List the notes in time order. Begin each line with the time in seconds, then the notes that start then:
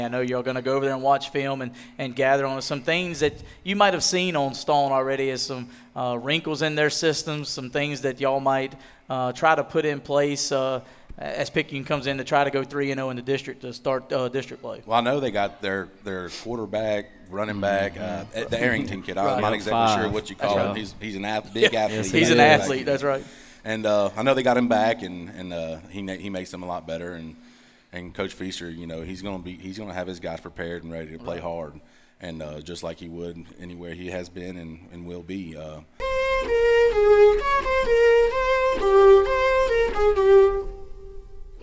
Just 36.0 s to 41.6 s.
36.00 C5
36.47 A#4
36.92 G#4
37.40 C#5
37.64 C5
37.85 A#4
38.31 C5
38.80 G4
39.25 C5
39.68 A#4
39.94 G#4
40.15 G4